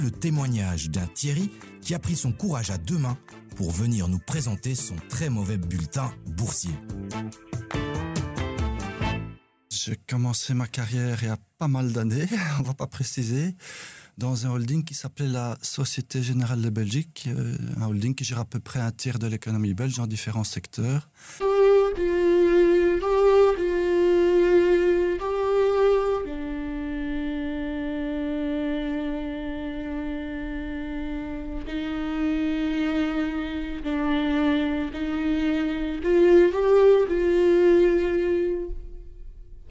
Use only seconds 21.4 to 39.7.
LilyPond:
\new Staff \with { instrumentName = "viola" } { \time 4/4 \tempo 4 = 111 g'4 f'2 g'4 | f'2. g'4~ | g'4 d'2.~ | d'1~ |
d'2. dis'4~ | dis'2. d'4~ | d'4 dis'2 f'4 | g'4 f'2. | }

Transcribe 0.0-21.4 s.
le témoignage d'un Thierry qui a pris son courage à deux mains pour venir nous présenter son très mauvais bulletin boursier. J'ai commencé ma carrière il y a pas mal d'années, on va pas préciser, dans un holding qui s'appelait la Société Générale de Belgique, euh, un holding qui gère à peu près un tiers de l'économie belge dans différents secteurs.